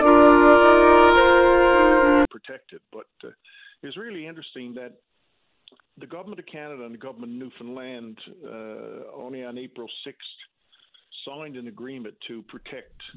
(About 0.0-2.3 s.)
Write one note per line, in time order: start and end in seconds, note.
0.00 0.57 D4
0.00 1.70 F4
0.00 2.25 A#4
0.00 1.11 D5
0.62 1.16 D#4
1.15 2.25 F4
1.15 2.25 C5
1.72 2.00 D#4
2.00 2.25 D4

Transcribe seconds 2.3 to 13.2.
protected. But uh, it's really interesting that the government of Canada and the government of Newfoundland uh, only on April 6th signed an agreement to protect